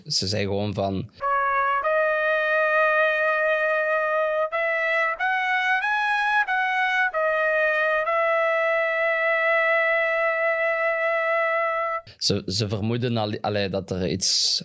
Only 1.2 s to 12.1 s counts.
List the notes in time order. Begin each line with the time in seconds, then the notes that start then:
1.20 C#5
1.83 D#5
4.51 E5
5.19 F#5
5.81 G#5
6.46 F#5
7.12 D#5
8.05 E5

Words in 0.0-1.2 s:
Ze zei gewoon van...